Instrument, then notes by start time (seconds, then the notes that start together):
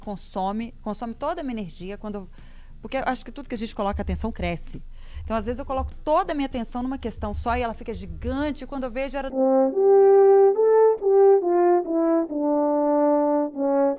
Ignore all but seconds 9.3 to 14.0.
horn
9.30 C4
9.72 G4
10.55 A4
11.01 G4
11.41 F4
11.85 E4
12.29 D4
13.53 C#4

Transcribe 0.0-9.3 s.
consome, consome toda a minha energia. quando eu- Porque eu acho que tudo que a gente coloca atenção cresce. Então, às vezes, eu coloco toda a minha atenção numa questão só e ela fica gigante. E quando eu vejo, era